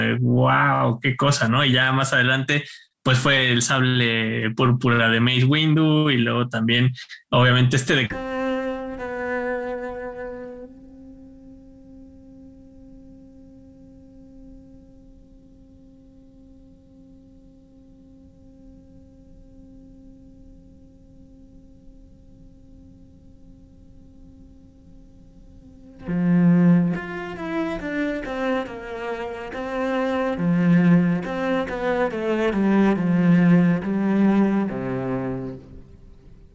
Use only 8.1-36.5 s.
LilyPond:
\new Staff \with { instrumentName = "cello" } { \time 4/4 \tempo 4 = 70 c'4 b2 c'4~ | c'1~ | c'1~ | c'1~ |
c'1~ | c'4 f4 f'8 e'8 d'8 c'8 | ais4 c'4 f4 c'8 b8 | a8 g8 f4 g4 c4 | }